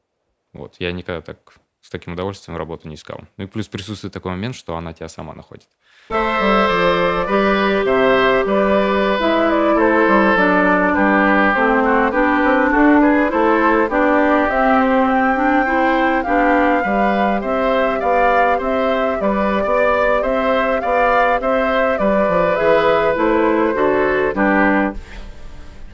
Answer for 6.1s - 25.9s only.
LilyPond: <<
  \new Staff \with { instrumentName = "flute" } { \time 4/4 \tempo 4 = 102 e''4 d''2 e''4 | d''4~ d''16 e''8 d''8 c''4 d''8.~ | d''16 b'4 c''4 b'4 a'8 b'16~ | b'16 c''4 d''4 e''8 c''8 g''8.~ |
g''4~ g''16 f''2 e''8.~ | e''16 f''4 e''4 d''4.~ d''16 | e''4 f''4 e''4 d''4 | e''4 c''2 b'4 | }
  \new Staff \with { instrumentName = "oboe" } { \time 4/4 c''2 b'4 c''4 | b'2~ b'16 a'4.~ a'16~ | a'16 g'4. fis'8 g'4 fis'8 gis'16~ | gis'16 a'4 g'2~ g'8.~ |
g'16 c''4 g'4 b'4 c''8.~ | c''16 d''4 c''4 b'8. d''4 | c''4 d''4 c''4 b'4~ | b'2 a'4 g'4 | }
  \new Staff \with { instrumentName = "clarinet" } { \time 4/4 a'2 g'2~ | g'4~ g'16 e'2 d'8.~ | d'4~ d'16 c'4 d'4.~ d'16~ | d'16 e'4 d'4 c'4. d'16~ |
d'16 e'4 d'4 g'4.~ g'16~ | g'1~ | g'1 | gis'4 e'4 fis'4 d'4 | }
  \new Staff \with { instrumentName = "bassoon" } { \time 4/4 a8 g8 f4 g4 c4 | g4~ g16 gis4 a8 g8 fis8.~ | fis16 g4 a4 b8 c'8 d'8.~ | d'16 a4 b4 c'4.~ c'16~ |
c'4~ c'16 b4 g4 c'8.~ | c'16 b4 c'4 g8. b4 | c'4 b4 c'4 g8 f8 | e4 a4 d4 g4 | }
>>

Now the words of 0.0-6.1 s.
Вот, я никогда так с таким удовольствием работу не искал. Ну и плюс присутствует такой момент, что она тебя сама находит.